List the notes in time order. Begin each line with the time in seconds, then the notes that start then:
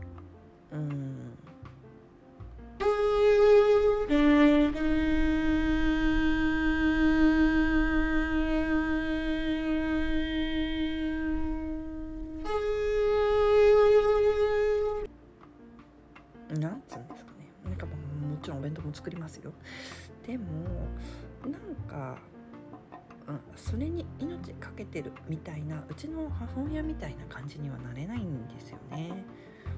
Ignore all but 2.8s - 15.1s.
2.80 G#4
4.08 D4
4.74 D#4
12.45 G#4